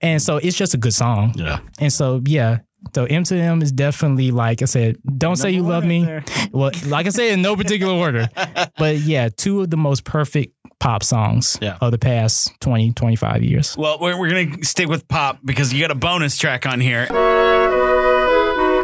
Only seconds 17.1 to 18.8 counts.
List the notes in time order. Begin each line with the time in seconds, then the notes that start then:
17.10 A#3 F#4 C#5 E5
17.70 B3 B4 D#5
18.27 E4 G#4 B4
18.55 D#4 F#4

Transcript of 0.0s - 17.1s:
And so it's just a good song. Yeah. And so, yeah. So M2M is definitely like I said, don't say you love me. there. Well, like I said, in no particular order. But yeah, two of the most perfect pop songs Yeah. of the past 20, 25 years. Well, we're, we're gonna stick with pop because you got a bonus track on here,